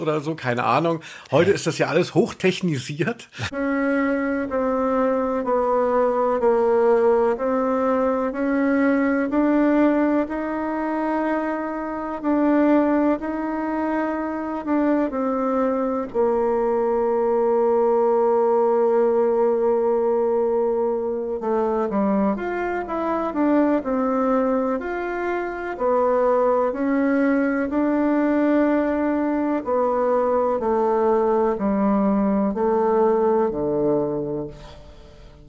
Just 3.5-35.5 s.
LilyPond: \new Staff \with { instrumentName = "bassoon" } { \time 4/4 \tempo 4 = 62 cis'4 c'4 b4 ais4 | c'4 cis'4 d'4 dis'4~ | dis'4 d'4 dis'4. d'8 | c'4 ais2.~ |
ais2~ ais8 a8 g8 f'8 | e'8 d'8 c'4 f'4 b4 | cis'4 d'2 b4 | a4 g4 a4 d4 | }